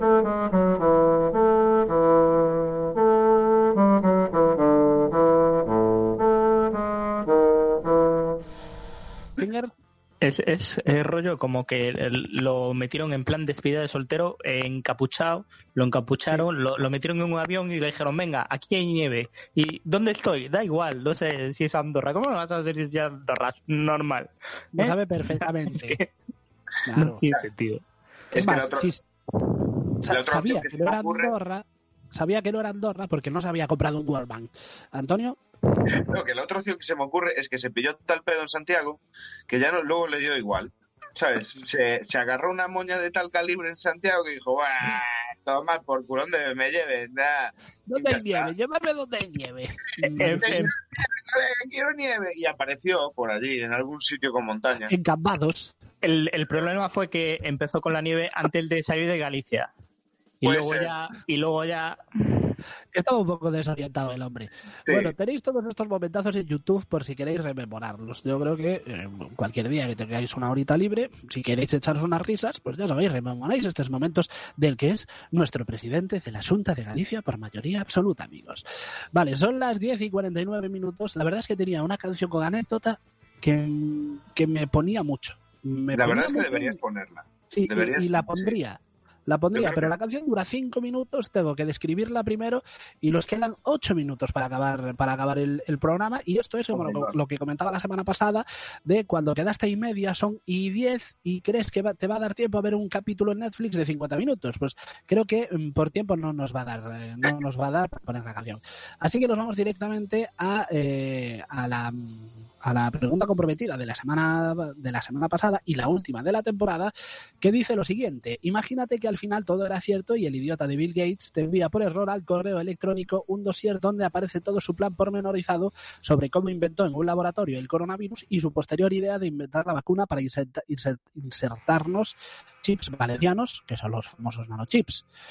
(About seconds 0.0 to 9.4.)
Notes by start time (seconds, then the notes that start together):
0.00 A3
0.22 G#3
0.51 F#3
0.78 E3
1.32 A3
1.87 E3
2.94 A3
3.74 G3
4.01 F#3
4.32 E3
4.56 D3
5.10 E3
5.64 A2
6.17 A3
6.71 G#3
7.25 D#3
7.83 E3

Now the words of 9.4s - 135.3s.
Es, es, es rollo como que lo metieron en plan despedida de soltero, eh, encapuchado, lo encapucharon, lo, lo metieron en un avión y le dijeron, venga, aquí hay nieve. ¿Y dónde estoy? Da igual, no sé si es Andorra. ¿Cómo me vas a hacer si es ya Andorra? Normal. lo ¿Eh? sabe Es perfectamente. que no Claro. tiene sentido. Es que más, el otro- si- sa- la otra sabía que que no era ocurre- Andorra, sabía que no era Andorra porque no se había comprado un Wallman. Antonio, No, que la otra opción que se me ocurre es que se pilló tal pedo en Santiago que ya no, luego le dio igual. ¿Sabes? Se, se agarró una moña de tal calibre en Santiago que dijo, ¡Buah! Toma por culo donde me lleven. da". ¿dónde hay nieve? Llévame donde hay nieve. Quiero nieve. Y apareció por allí, en algún sitio con montaña. En Cambados. el, el problema fue que empezó con la nieve antes de salir de Galicia. Y Puede luego ser. ya, y luego ya, Estaba un poco desorientado el hombre. Sí. Bueno, tenéis todos estos momentazos en YouTube por si queréis rememorarlos. Yo creo que eh, cualquier día que tengáis una horita libre, si queréis echaros unas risas, pues ya sabéis, rememoráis estos momentos del que es nuestro presidente de la Junta de Galicia por mayoría absoluta, amigos. Vale, son las 10 y 49 minutos. La verdad es que tenía una canción con anécdota que, que me ponía mucho. Me La ponía verdad es que deberías ponerla. Sí, y- Deberías- y, la sí. La pondría, pero la canción dura cinco minutos, tengo que describirla primero y nos quedan ocho minutos para acabar, para acabar el, el programa. Y esto es como lo que comentaba la semana pasada, de cuando quedaste y media son y diez y crees que va- te va a dar tiempo a ver un capítulo en Netflix de 50 minutos. Pues creo que mm, por tiempo no nos va a dar, eh, no nos va a dar para poner la canción. Así que nos vamos directamente a, eh, a la a la pregunta comprometida de la semana de la semana pasada y la última de la temporada que dice lo siguiente imagínate que al final todo era cierto y el idiota de Bill Gates te envía por error al correo electrónico un dossier donde aparece todo su plan pormenorizado sobre cómo inventó en un laboratorio el coronavirus y su posterior idea de inventar la vacuna para inserta- insert- insertarnos chips valencianos que son los famosos nanochips